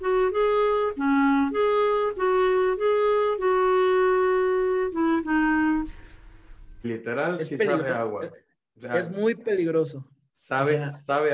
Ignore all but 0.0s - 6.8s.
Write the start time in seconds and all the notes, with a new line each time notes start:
0.00 F#4
0.31 G#4
0.96 C#4
1.51 G#4
2.16 F#4
2.76 G#4
3.38 F#4
4.91 E4
5.22 D#4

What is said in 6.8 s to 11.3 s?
literal, es sabe agua. es muy peligroso. Sabe, sabe